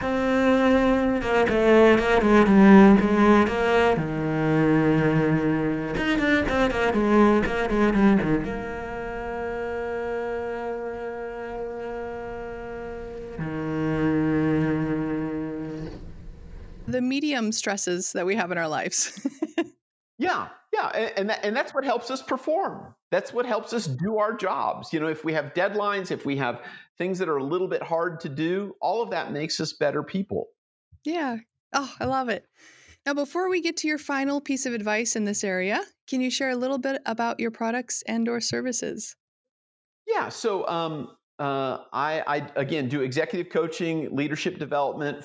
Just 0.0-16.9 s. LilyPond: \new Staff \with { instrumentName = "cello" } { \time 4/4 \tempo 4 = 121 c'2~ c'8 ais8 a4 | ais8 gis8 g4 gis4 ais4 | dis1 | dis'8 d'8 c'8 ais8 gis4 ais8 gis8 |
g8 dis8 ais2.~ | ais1~ | ais2. dis4~ | dis1 | }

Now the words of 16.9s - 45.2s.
the medium stresses that we have in our lives. yeah, yeah, and and, that, and that's what helps us perform. That's what helps us do our jobs. You know, if we have deadlines, if we have things that are a little bit hard to do, all of that makes us better people. Yeah. Oh, I love it. Now, before we get to your final piece of advice in this area, can you share a little bit about your products and/or services? Yeah. So, um, uh, I, I, again do executive coaching, leadership development